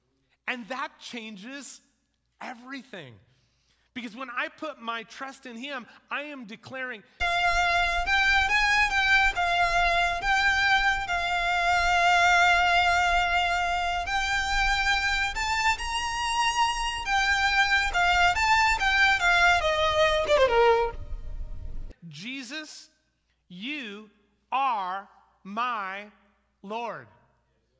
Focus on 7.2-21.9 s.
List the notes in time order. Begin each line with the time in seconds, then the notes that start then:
7.20 F5
8.06 G5
8.48 G#5
8.90 G5
9.35 F5
10.21 G5
11.07 F5
14.06 G5
15.34 A5
15.78 A#5
17.05 G5
17.93 F5
18.35 A5
18.79 G5
19.19 F5
19.61 D#5
20.27 D5
20.37 C5
20.48 A#4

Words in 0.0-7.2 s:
And that changes everything. Because when I put my trust in Him, I am declaring,